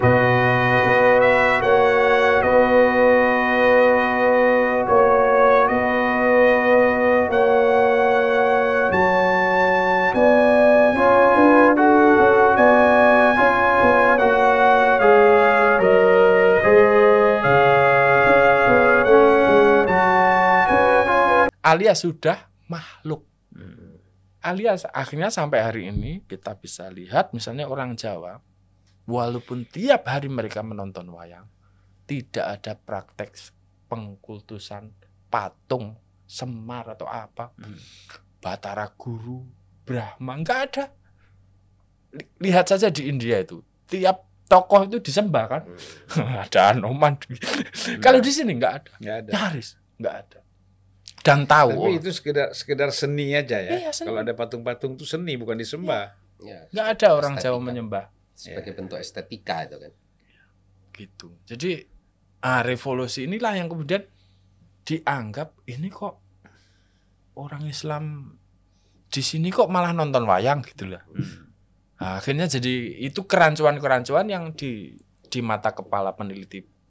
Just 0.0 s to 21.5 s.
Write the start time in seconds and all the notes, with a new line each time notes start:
0.00 B2 F#4 B4 D#5
0.84 B3
1.20 E5
1.61 A#3 C#5 F#5
2.42 B3 B4 D#5
4.87 A#3 C#5
5.67 B3 B4 D#5
7.28 A#3 C#5 F#5
8.91 F#3 A5
10.14 B3 D5 G#5
10.93 C#4 F4 C#5
11.35 D4 B4
11.76 F#4 A4 F#5
12.18 C#4
12.56 B3 D5 G#5
13.36 C#4 F4 C#5
13.81 B3
14.18 A#3 F#4 F#5
14.99 G#3 G#4 F5
15.79 F#3 A#4 D#5
16.62 G#3 G#4 C5
17.41 C#3 C#5 F5
18.26 C#4
18.67 B3
19.04 A3 C#4 F#5
19.47 G#3
19.86 F#3 F#4 A5
20.66 C#4 B4 G#5
21.06 F4 C#5
21.28 B4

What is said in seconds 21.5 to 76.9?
alias sudah makhluk Hmm. alias akhirnya sampai hari ini kita bisa lihat misalnya orang Jawa walaupun tiap hari mereka menonton wayang tidak ada praktek pengkultusan patung semar atau apa Hmm. Batara Guru Brahma nggak ada Li- lihat saja di India itu tiap tokoh itu disembah kan ada Anoman kalau di sini nggak ada Nggak ada. nyaris nggak ada dan tahu Tapi itu sekedar sekedar seni aja ya. Iya, seni. Kalau ada patung-patung itu seni bukan disembah. Ya, nggak ada orang Estetika. Jawa menyembah sebagai bentuk estetika itu kan. gitu. Jadi ah, revolusi inilah yang kemudian dianggap ini kok orang Islam di sini kok malah nonton wayang gitu lah. Nah, akhirnya jadi itu kerancuan-kerancuan yang di di mata kepala peneliti